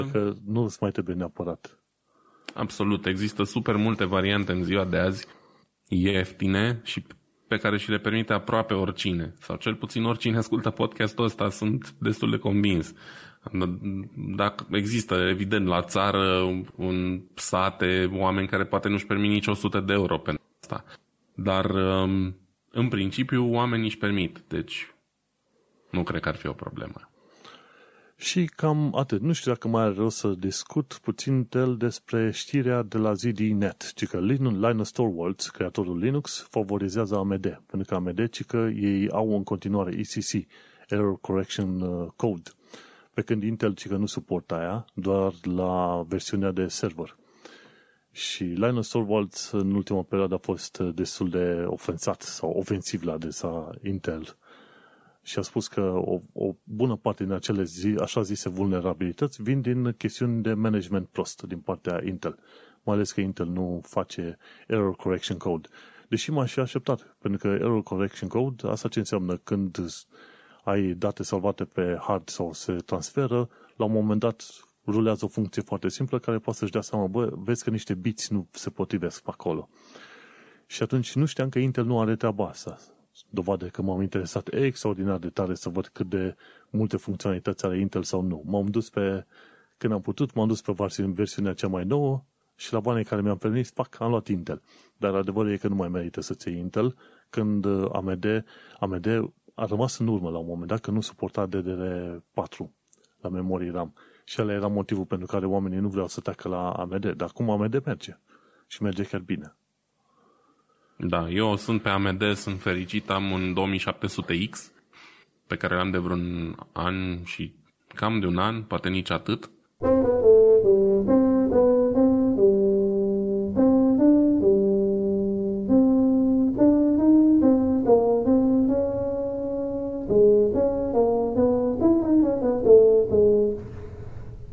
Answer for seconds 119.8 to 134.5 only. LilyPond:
\new Staff \with { instrumentName = "tuba" } { \time 4/4 \tempo 4 = 140 c'8 b8 a4 g4 c'4 | b4 c'4 g2~ | g8. c'4 d'4 g4~ g16~ | g4.~ g16 c'2 d'16~ |
d'8. dis'4 c'4 ais4 c'16~ | c'8. cis'2.~ cis'16 | gis4 cis'4 ais4 b4 | e'8 dis'8 cis'8 b8 a4 gis4 | }